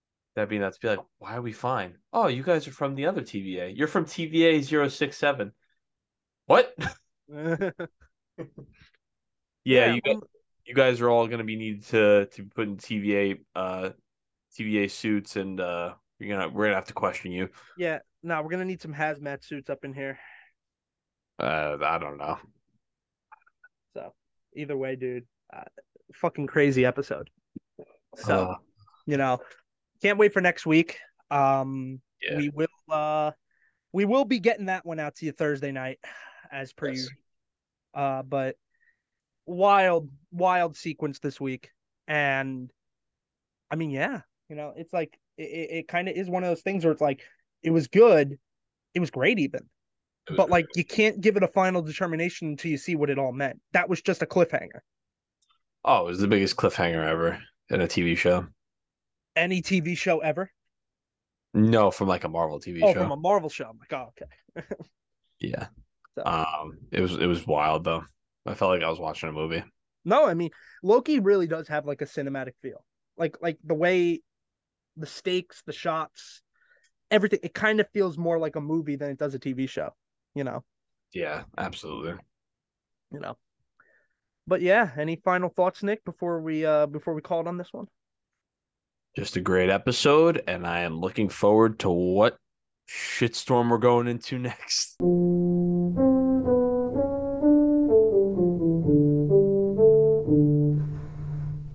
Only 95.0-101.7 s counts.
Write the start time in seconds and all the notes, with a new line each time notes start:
95.00 F3
95.96 C4
96.44 B3
96.94 C#4
97.40 D4
97.88 A3
98.11 G3
98.36 F3
98.58 E3
98.85 D3
99.28 G3
99.76 A3
100.27 D3